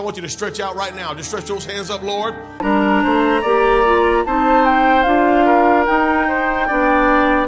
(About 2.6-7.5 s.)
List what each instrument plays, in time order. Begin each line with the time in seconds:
2.60 bassoon G3, clarinet D4, oboe A#4, flute A#5
3.03 bassoon A3, oboe C5
3.41 bassoon A#3, clarinet G4, oboe D5
3.85 clarinet F4
4.25 bassoon C4, clarinet D#4, oboe C5, flute A5
4.65 flute G5
5.03 bassoon D4, clarinet F4, flute F5
5.45 oboe A#4
5.86 clarinet D#4, bassoon D#4, flute G5
6.28 oboe C5
6.67 bassoon B3, clarinet D4, oboe D5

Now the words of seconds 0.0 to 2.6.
I want you to stretch out right now. Just stretch those hands up, Lord.